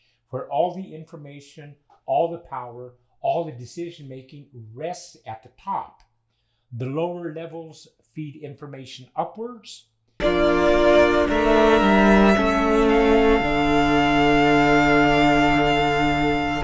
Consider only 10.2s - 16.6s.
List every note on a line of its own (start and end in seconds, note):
10.20 11.28 A#3
10.20 12.35 D4
10.20 11.28 F4
10.20 11.27 D5
11.28 11.81 A3
11.28 12.35 A#4
11.28 12.88 E5
11.81 12.34 G3
12.35 13.40 A3
12.35 13.42 C#4
12.35 16.64 A4
12.88 16.63 F5
13.40 16.62 D3
13.40 16.64 D4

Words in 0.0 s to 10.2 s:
where all the information, all the power, all the decision making rests at the top. The lower levels feed information upwards,